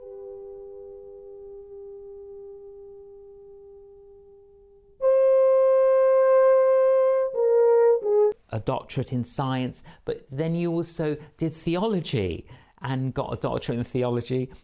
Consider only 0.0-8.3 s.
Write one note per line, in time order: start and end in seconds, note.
0.00 5.00 G4
5.00 7.33 C5
7.34 8.01 A#4
8.02 8.32 G#4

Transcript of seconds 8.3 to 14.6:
a doctorate in science, but then you also did theology and got a doctorate in theology.